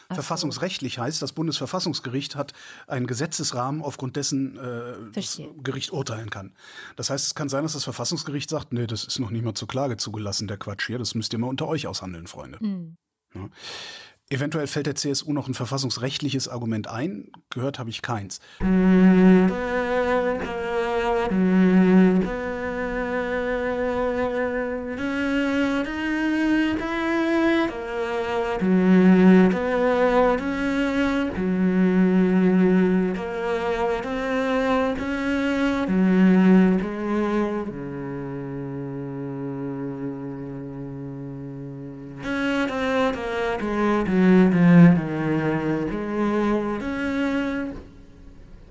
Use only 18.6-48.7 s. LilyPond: \new Staff \with { instrumentName = "cello" } { \time 4/4 \tempo 4 = 66 fis4 b4 ais4 fis4 | b2. cis'4 | dis'4 e'4 ais4 fis4 | b4 cis'4 fis2 |
ais4 c'4 cis'4 fis4 | gis4 cis2.~ | cis2 cis'8 c'8 ais8 gis8 | fis8 f8 dis4 gis4 cis'4 | }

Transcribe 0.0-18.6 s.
Ach Verfassungsrechtlich so. heißt, das Bundesverfassungsgericht hat einen Gesetzesrahmen, aufgrund dessen äh, das Gericht urteilen kann. Das heißt, es kann sein, dass das Verfassungsgericht sagt, nee, das ist noch nicht mal zur Klage zugelassen, der Quatsch hier, das müsst ihr mal unter euch aushandeln, Freunde. Hm. Ja. Eventuell fällt der CSU noch ein verfassungsrechtliches Argument ein, gehört habe ich keins.